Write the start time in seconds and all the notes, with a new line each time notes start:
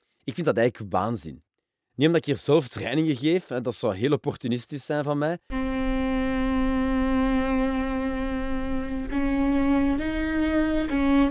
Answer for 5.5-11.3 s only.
5.50 C4
9.11 C#4
9.99 D#4
10.89 C#4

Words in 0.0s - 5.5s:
Ik vind dat eigenlijk waanzin. Niet omdat ik hier zelf trainingen geef, dat zou heel opportunistisch zijn van mij.